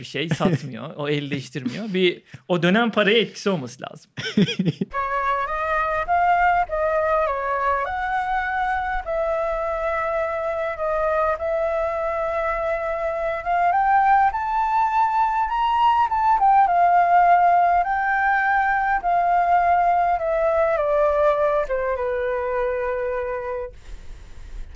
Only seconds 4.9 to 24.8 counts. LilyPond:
\new Staff \with { instrumentName = "flute" } { \time 4/4 \tempo 4 = 102 cis''4 dis''4 f''4 dis''4 | cis''4 fis''2 e''4~ | e''2 dis''4 e''4~ | e''2~ e''8 f''8 g''4 |
a''2 ais''4 a''8 g''8 | f''2 g''2 | f''2 e''4 d''4~ | d''8 c''8 b'2. | }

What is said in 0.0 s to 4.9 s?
bir şey, satmıyor. o el değiştirmiyor. Bir o dönem paraya etkisi olması lazım.